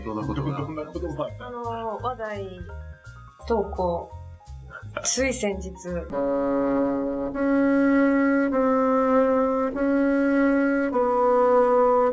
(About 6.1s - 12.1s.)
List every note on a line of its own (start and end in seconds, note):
6.10 7.30 C#3
7.33 8.51 C#4
8.51 9.71 C4
9.74 10.92 C#4
10.92 12.12 B3